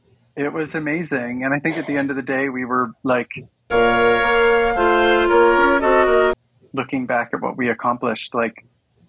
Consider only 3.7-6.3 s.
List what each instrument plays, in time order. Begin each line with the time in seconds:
3.70 bassoon A#2, clarinet A#4, oboe C#5, flute F5
4.22 bassoon A#3
4.75 bassoon A3, clarinet F4, oboe C5
5.28 bassoon A#3, oboe A#4, flute C#5
5.57 bassoon C#4
5.80 bassoon C4, clarinet F#4, oboe A4, flute D#5
6.05 bassoon A#3, oboe A#4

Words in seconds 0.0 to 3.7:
it was amazing. And I think at the end of the day, we were like